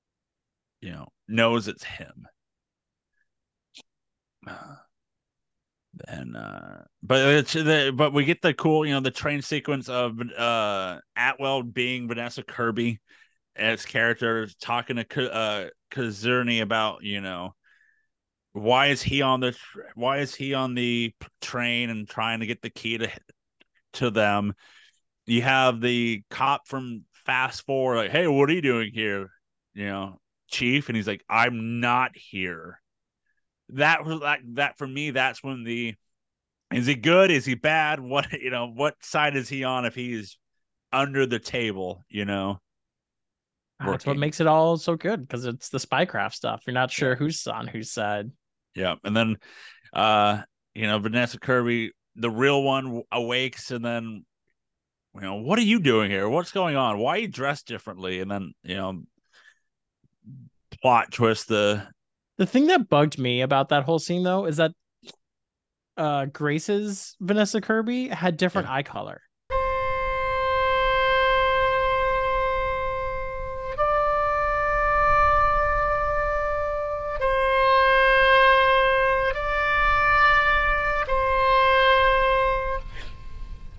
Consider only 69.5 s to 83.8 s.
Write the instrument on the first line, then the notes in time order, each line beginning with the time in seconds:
oboe
69.50 C5
73.77 D5
77.19 C5
79.34 D5
81.07 C5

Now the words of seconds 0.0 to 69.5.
you know, knows it's him. And uh but it's the but we get the cool you know the train sequence of uh Atwell being Vanessa Kirby as character talking to uh Kazerny about you know why is he on the why is he on the train and trying to get the key to to them you have the cop from fast forward like hey what are you doing here you know chief and he's like i'm not here that was like that for me that's when the is he good is he bad what you know what side is he on if he's under the table you know That's what makes it all so good because it's the spycraft stuff. You're not sure who's on whose side. Yeah, and then uh you know Vanessa Kirby, the real one awakes, and then you know what are you doing here? What's going on? Why are you dressed differently? And then you know plot twist the The thing that bugged me about that whole scene though is that uh Grace's Vanessa Kirby had different eye color.